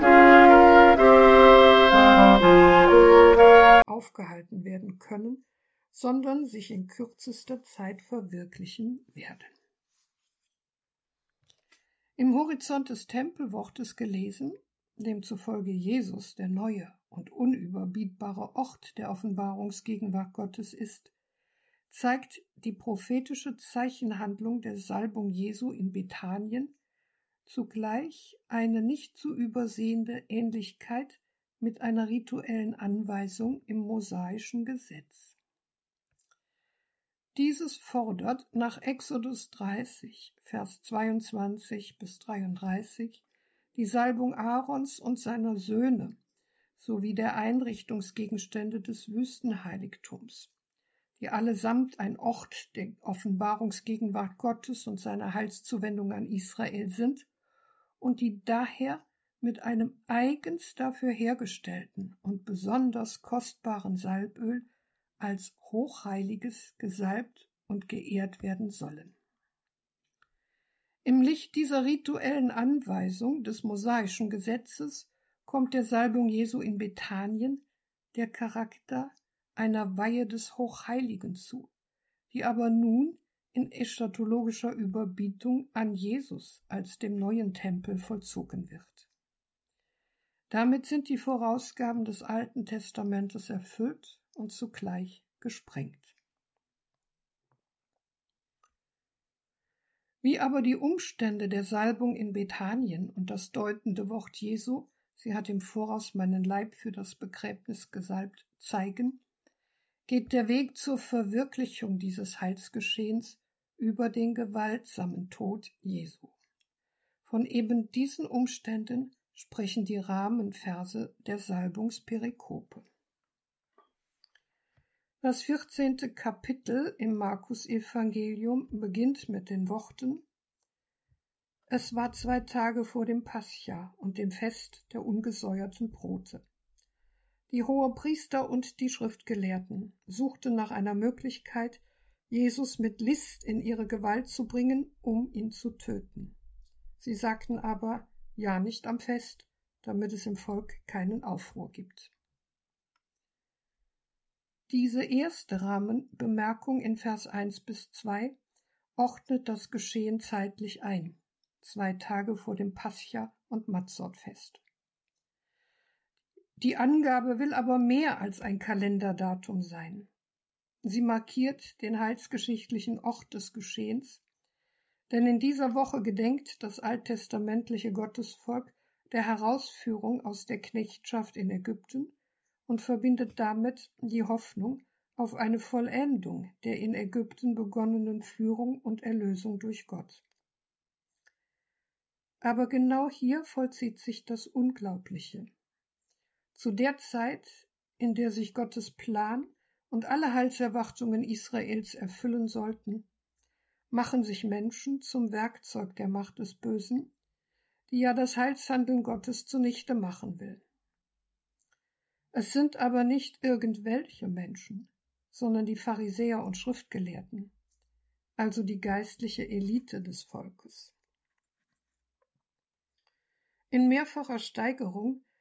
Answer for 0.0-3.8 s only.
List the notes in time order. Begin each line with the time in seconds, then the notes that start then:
0.00 C#4 F4 G#4 F5
0.48 A#4
0.95 C4 G4 C5 E5
1.90 G#3 C4 F5
2.15 G3
2.39 F3 F4 G#5
2.87 A#3 A#4 C#5
3.35 A#4 C#5 F5